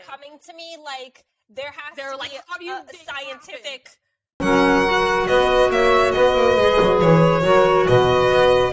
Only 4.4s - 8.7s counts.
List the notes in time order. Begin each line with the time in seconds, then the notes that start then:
4.40 F#3 C#4 A#4 F#5
4.84 F#4
5.27 B3 B4 D#5
5.70 A#3 C#5 E5
6.11 B3 B4 D#5
6.35 A#3
6.56 G#3 G#4
6.80 F#3
7.00 E3 C#5
7.42 F#3 F#4 A#4
7.86 B2 B4 D#5
8.29 B3